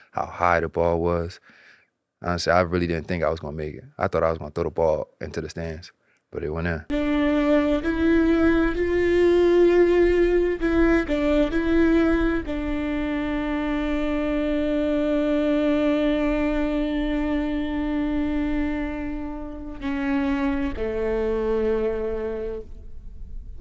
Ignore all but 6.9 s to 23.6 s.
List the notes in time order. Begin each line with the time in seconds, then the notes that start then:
6.90 D4
7.83 E4
8.75 F4
10.60 E4
11.07 D4
11.51 E4
12.46 D4
19.80 C#4
20.76 A3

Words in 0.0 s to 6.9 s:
how high the ball was. Honestly, I really didn't think I was gonna make it. I thought I was gonna throw the ball into the stands, but it went in.